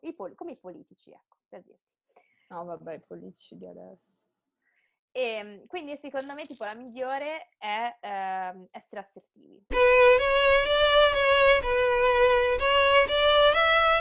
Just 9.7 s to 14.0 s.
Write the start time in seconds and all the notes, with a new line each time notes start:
9.72 B4
10.18 C#5
10.65 D5
11.13 C#5
11.62 B4
12.59 C#5
13.08 D5
13.54 E5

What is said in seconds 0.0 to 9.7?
i pol- come i politici, ecco, per dirti. No, vabbè, i politici di adesso. E ehm, quindi secondo me tipo la migliore è eh, essere assertivi,